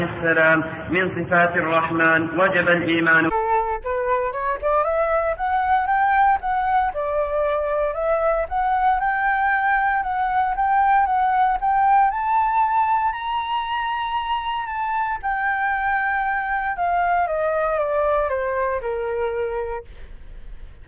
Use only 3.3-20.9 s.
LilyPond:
\new Staff \with { instrumentName = "flute" } { \time 4/4 \tempo 4 = 116 a'4 b'4 cis''8 d''8 e''4 | fis''4 g''4 fis''4 d''4~ | d''4 e''4 fis''4 g''4~ | g''4 fis''4 g''4 fis''4 |
g''4 a''2 ais''4~ | ais''2 a''4 g''4~ | g''2 f''4 dis''4 | d''4 c''4 ais'2 | }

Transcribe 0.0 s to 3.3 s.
السلام من صفات الرحمن وجب الإيمان